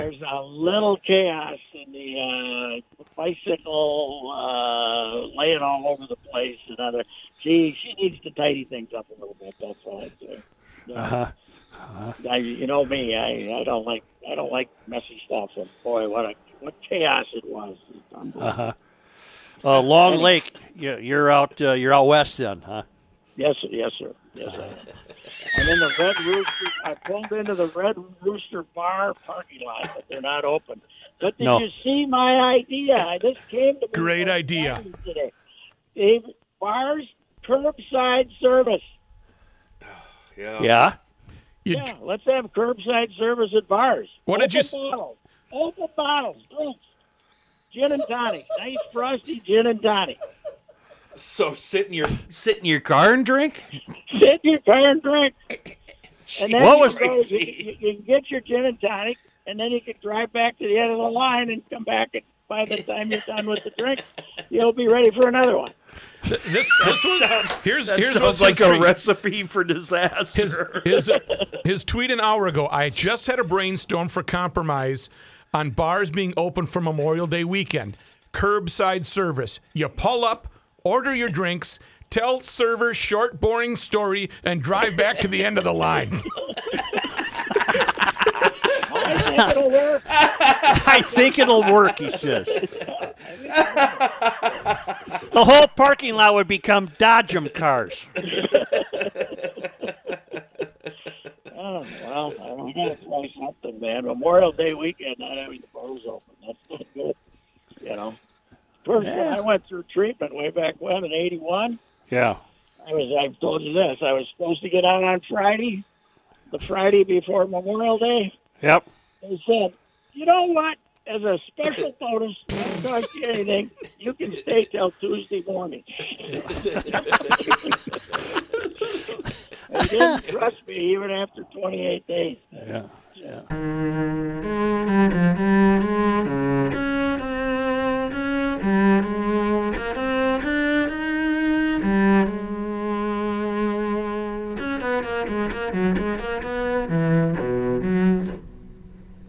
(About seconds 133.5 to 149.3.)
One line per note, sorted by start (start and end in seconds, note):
133.50 134.42 D#3
134.42 134.87 G#3
134.87 135.10 G3
135.13 135.36 F3
135.36 135.81 G3
135.81 136.25 G#3
136.25 136.71 C#3
136.73 137.19 C#4
137.19 138.11 C4
138.12 138.58 C#4
138.61 139.03 G3
139.03 139.72 G#3
139.76 139.95 A#3
139.95 140.41 C4
140.43 140.88 D4
140.88 141.81 D#4
141.82 142.26 G3
142.26 144.57 G#3
144.59 144.81 C#4
144.81 145.03 B3
145.03 145.26 A#3
145.28 145.51 G#3
145.52 145.72 A#3
145.72 145.95 F#3
145.97 146.19 G#3
146.19 146.42 A#3
146.43 146.88 B3
146.88 147.35 E3
147.39 147.81 B2
147.81 148.27 F#3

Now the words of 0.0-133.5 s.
There's a little chaos in the uh, bicycle uh, laying all over the place and other. She she needs to tidy things up a little bit. That's all I'd say. Uh huh. I, you know me. I, I don't like I don't like messy stuff. And boy, what a what chaos it was. Uh huh. Uh, Long Lake. you- You're out. Uh, you're out west then, huh? Yes, sir. Yes, sir. Yes, sir. I'm in the Red Rooster. I pulled into the Red Rooster Bar parking lot, but they're not open. But did No. you see my idea? I just came to me Great idea. driving today. Dave, bars curbside service. Yeah. Yeah. yeah, let's have curbside service at bars. What did you s- Open bottles. Open bottles. Drinks. Gin and tonic. Nice frosty gin and tonic. So sit in your sit in your car and drink. Sit in your car and drink. And then What you, was go, crazy? you, you can get your gin and tonic, and then you can drive back to the end of the line and come back. And by the time you're done with the drink, you'll be ready for another one. This this was here's That here's sounds what's like a recipe for disaster. His, his, his tweet an hour ago. I just had a brainstorm for compromise on bars being open for Memorial Day weekend. Curbside service. You pull up, order your drinks, tell server short, boring story, and drive back to the end of the line. I think it'll work. I think it'll work, he says. The whole parking lot would become Dodgem cars. Oh, well, I don't- we got to try something, man. Memorial Day weekend, not having the bars open. That's not good. You know. First, when I went through treatment way back when in '81, Yeah. I was. I've told you this. I was supposed to get out on Friday, the Friday before Memorial Day. Yep. They said, you know what? As a special bonus, don't cost you anything. You can stay till Tuesday morning. they didn't trust me even after 28 days. Yeah. Yeah.